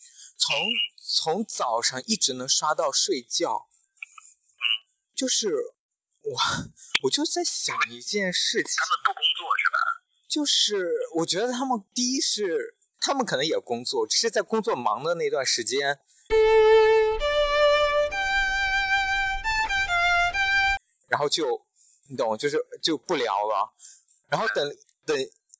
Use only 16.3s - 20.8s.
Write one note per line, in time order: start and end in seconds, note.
16.30 17.18 A4
17.20 18.09 D5
18.11 19.43 G5
19.43 19.65 A5
19.68 19.87 G5
19.87 20.32 F5
20.33 20.77 G5